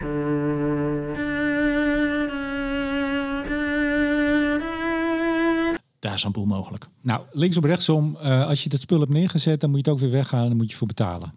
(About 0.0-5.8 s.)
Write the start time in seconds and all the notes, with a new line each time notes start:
0.02 D3
1.15 D4
2.29 C#4
3.47 D4
4.59 E4